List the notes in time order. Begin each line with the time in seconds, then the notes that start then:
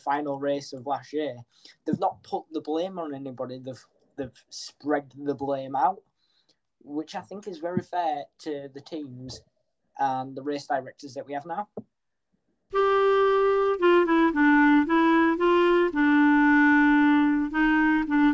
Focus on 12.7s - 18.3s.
12.73 G4
13.79 F4
14.05 E4
14.32 D4
14.86 E4
15.37 F4
15.93 D4
17.50 D#4
18.07 D4